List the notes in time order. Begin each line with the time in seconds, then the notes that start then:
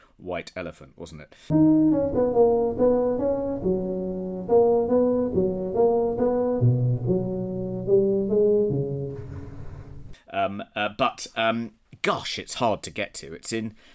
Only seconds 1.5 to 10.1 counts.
1.50 D#4
1.91 C#4
2.14 B3
2.33 A#3
2.78 B3
3.18 C#4
3.63 F#3
4.48 A#3
4.88 B3
5.34 F#3
5.74 A#3
6.17 B3
6.60 B2
7.07 F#3
7.87 G3
8.29 G#3
8.69 C#3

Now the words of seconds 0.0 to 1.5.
white elephant, wasn't it?